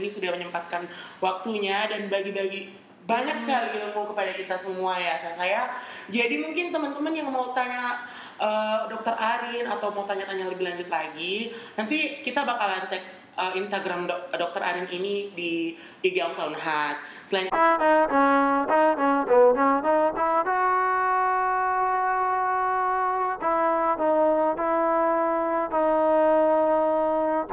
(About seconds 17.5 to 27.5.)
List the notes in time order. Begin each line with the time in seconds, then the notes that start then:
17.52 E4
17.79 D#4
18.09 C#4
18.69 D#4
18.97 C#4
19.28 B3
19.54 C#4
19.83 D#4
20.16 E4
20.45 F#4
23.41 E4
23.98 D#4
24.56 E4
25.71 D#4